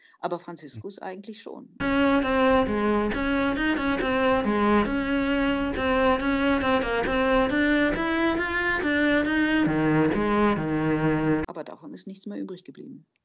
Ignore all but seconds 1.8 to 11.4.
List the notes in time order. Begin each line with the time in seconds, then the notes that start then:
1.80 C#4
2.22 C4
2.67 G#3
3.14 C#4
3.56 D#4
3.77 C#4
4.01 C4
4.44 G#3
4.85 C#4
5.76 C4
6.20 C#4
6.61 C4
6.81 A#3
7.06 C4
7.49 D4
7.95 E4
8.37 F4
8.82 D4
9.25 D#4
9.66 D#3
10.14 G#3
10.57 D#3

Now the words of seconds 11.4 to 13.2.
Aber davon ist nichts mehr übrig geblieben.